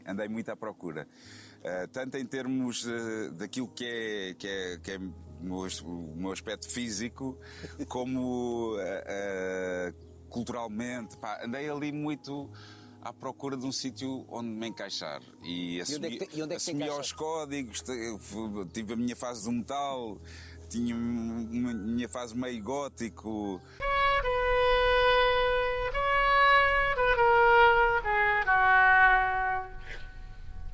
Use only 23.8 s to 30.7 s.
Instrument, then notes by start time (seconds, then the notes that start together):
oboe
23.80 C#5
24.23 B4
25.93 C#5
26.96 B4
27.16 A#4
28.04 G#4
28.45 F#4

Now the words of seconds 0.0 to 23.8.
Andei muito à procura. Uh, tanto em termos uh, daquilo que é, que é, que é o, meu, aspecto físico, como uh, culturalmente. Pá, andei ali muito à procura de um sítio onde me encaixar. E assumi, onde é que te- e onde é que te assumi encaixas? aos códigos, tive a minha fase do metal, tinha uma minha fase meio gótico,